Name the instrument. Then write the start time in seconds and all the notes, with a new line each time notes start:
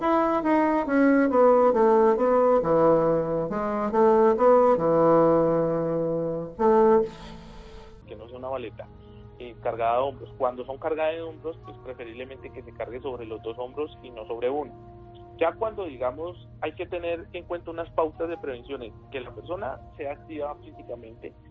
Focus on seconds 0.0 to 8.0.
bassoon
0.00 E4
0.43 D#4
0.86 C#4
1.30 B3
1.73 A3
2.16 B3
2.62 E3
3.49 G#3
3.91 A3
4.37 B3
4.77 E3
6.58 A3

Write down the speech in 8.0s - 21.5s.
que no sea una maleta eh, cargada de hombros. Cuando son cargadas de hombros, pues preferiblemente que se cargue sobre los dos hombros y no sobre uno. Ya cuando digamos hay que tener en cuenta unas pautas de prevención, que la persona sea activa físicamente,